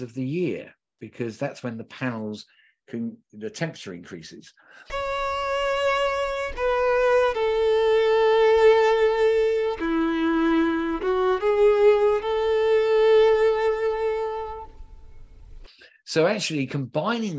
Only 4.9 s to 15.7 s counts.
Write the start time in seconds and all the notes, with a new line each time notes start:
4.90 C#5
6.56 B4
7.34 A4
9.79 E4
11.01 F#4
11.40 G#4
12.21 A4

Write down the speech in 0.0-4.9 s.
of the year because that's when the panels can, the temperature increases.